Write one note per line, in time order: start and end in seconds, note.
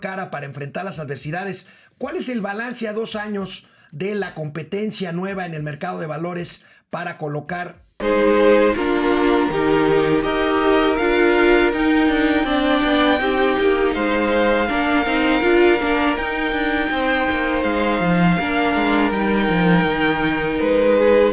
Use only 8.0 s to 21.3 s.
8.00 8.74 G#3
8.00 8.75 D#4
8.00 8.75 G#4
8.00 8.75 C5
8.75 9.49 A#3
8.75 9.51 D4
8.75 9.49 F4
8.75 10.23 A#4
9.49 10.23 D#3
9.49 10.22 D#4
9.49 10.23 G4
10.22 10.98 D#4
10.22 10.96 G4
10.22 12.44 A#4
10.22 10.96 D#5
10.96 11.73 D4
10.96 11.72 F4
10.96 11.70 F5
11.72 12.46 D#4
11.72 12.08 D#4
11.72 13.93 G5
12.08 12.44 D4
12.44 12.81 C4
12.44 13.19 D4
12.44 13.18 D5
12.83 13.19 B3
13.19 13.56 C4
13.19 14.67 D#4
13.19 13.95 G4
13.59 13.95 A#3
13.93 14.69 G#3
13.93 14.67 C5
13.93 16.15 F5
14.67 15.05 A#3
14.67 15.05 D4
14.67 16.90 A#4
15.05 15.42 C4
15.05 15.41 D#4
15.41 15.80 D4
15.41 15.78 F4
15.80 16.17 A#3
15.80 16.17 D4
16.16 16.52 D#4
16.16 18.39 D#4
16.16 17.62 G5
16.52 16.89 D4
16.90 17.27 C4
16.90 18.38 C5
17.30 17.63 A#3
17.62 18.00 G#3
17.62 19.11 F5
18.00 18.37 F3
18.38 18.75 A#3
18.38 19.12 D4
18.38 20.97 A#4
18.75 19.11 G#3
19.11 19.48 G3
19.11 21.33 D#4
19.11 20.59 G5
19.49 19.84 F3
19.84 20.58 D#3
20.59 21.33 G#3
20.59 21.33 B4
20.98 21.33 G#4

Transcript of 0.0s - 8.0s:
cara para enfrentar las adversidades. ¿Cuál es el balance a dos años de la competencia nueva en el mercado de valores para colocar